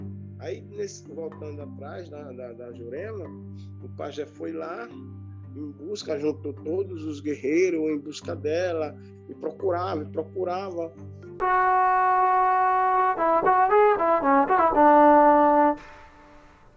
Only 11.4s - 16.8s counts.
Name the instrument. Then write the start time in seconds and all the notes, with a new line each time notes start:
trombone
11.40 F#4
13.17 E4
13.45 F#4
13.70 G#4
13.98 E4
14.22 C#4
14.48 F#4
14.58 E4
14.74 D4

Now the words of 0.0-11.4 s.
Aí, nesse, voltando atrás da, da, da Jurema, o pajé foi lá em busca, juntou todos os guerreiros em busca dela, e procurava, e procurava.